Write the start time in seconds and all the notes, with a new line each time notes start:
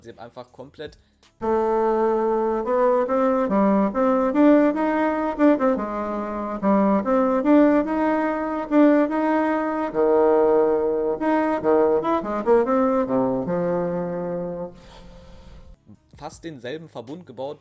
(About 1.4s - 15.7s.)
1.41 A3
2.64 B3
3.07 C4
3.48 G3
3.93 C4
4.33 D4
4.74 D#4
5.37 D4
5.58 C4
5.76 G#3
6.61 G3
7.04 C4
7.43 D4
7.84 D#4
8.70 D4
9.09 D#4
9.92 D#3
11.19 D#4
11.61 D#3
12.01 E4
12.23 G#3
12.44 A#3
12.64 C4
13.06 C3
13.45 F3